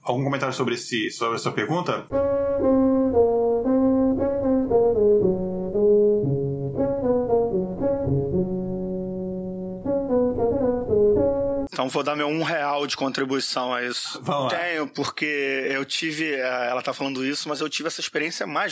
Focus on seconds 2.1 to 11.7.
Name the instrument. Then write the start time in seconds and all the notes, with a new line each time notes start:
tuba
2.11 C#4
2.62 C4
3.13 A#3
3.64 C4
4.19 C#4
4.42 C4
4.70 A#3
4.94 G#3
5.21 F#3
5.73 G#3
6.22 C#3
6.77 C#4
7.02 B3
7.28 A#3
7.51 F#3
7.80 C#4
8.06 C#3
8.32 F#3
9.84 C#4
10.09 B3
10.38 A#3
10.51 C#4
10.60 B3
10.88 G#3
11.16 C#4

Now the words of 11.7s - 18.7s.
Então vou dar meu um real de contribuição a isso. Vamos lá. Tenho, porque eu tive, eh, ela tá falando isso, mas eu tive essa experiência mais